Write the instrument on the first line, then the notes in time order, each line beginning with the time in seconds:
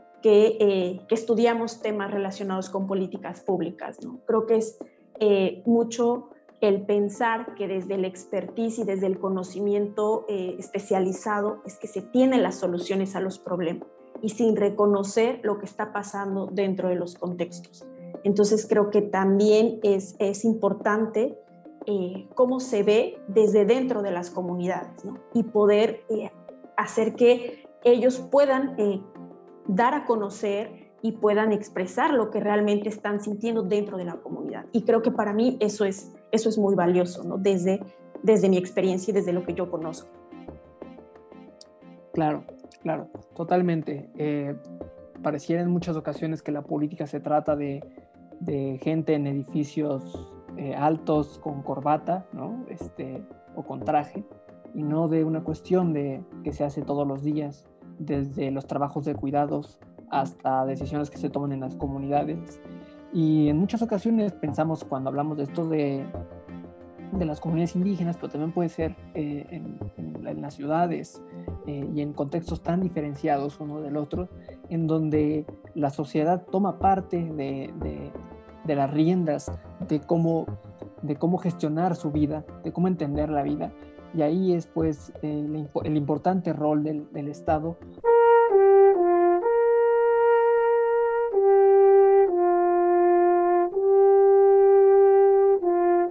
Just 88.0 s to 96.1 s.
horn
88.03 A#4
88.50 G4
88.95 F4
89.42 A#4
91.32 G4
92.27 F4
93.72 G4
95.61 F4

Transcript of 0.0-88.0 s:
que, eh, que estudiamos temas relacionados con políticas públicas. ¿no? Creo que es eh, mucho el pensar que desde el expertise y desde el conocimiento eh, especializado es que se tienen las soluciones a los problemas y sin reconocer lo que está pasando dentro de los contextos. Entonces creo que también es, es importante eh, cómo se ve desde dentro de las comunidades y poder eh, hacer que ellos puedan dar a conocer y puedan expresar lo que realmente están sintiendo dentro de la comunidad. Y creo que para mí eso es, eso es muy valioso, ¿no? Desde, desde mi experiencia y desde lo que yo conozco. Claro, claro, totalmente. Eh, pareciera en muchas ocasiones que la política se trata de, de gente en edificios eh, altos con corbata, ¿no? Este, o con traje, y no de una cuestión de que se hace todos los días, desde los trabajos de cuidados hasta decisiones que se toman en las comunidades. Y en muchas ocasiones pensamos cuando hablamos de esto de, de las comunidades indígenas, pero también puede ser eh, en, las ciudades eh, y en contextos tan diferenciados uno del otro, en donde la sociedad toma parte de, de, las riendas de cómo, de cómo gestionar su vida, de cómo entender la vida. Y ahí es pues el, el importante rol del, del Estado